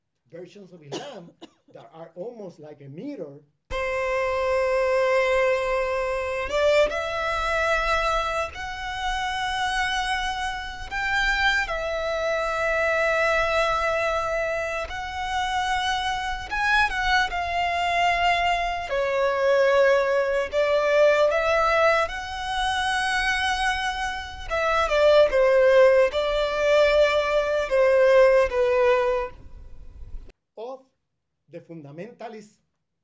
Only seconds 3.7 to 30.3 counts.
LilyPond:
\new Staff \with { instrumentName = "violin" } { \time 4/4 \tempo 4 = 75 c''2.~ c''8 d''8 | e''2 fis''2~ | fis''4 g''4 e''2~ | e''2 fis''2 |
gis''8 fis''8 f''2 cis''4~ | cis''4 d''4 e''4 fis''4~ | fis''2 e''8 d''8 c''4 | d''2 c''4 b'4 | }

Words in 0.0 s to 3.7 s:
versions of Islam that are almost like a mirror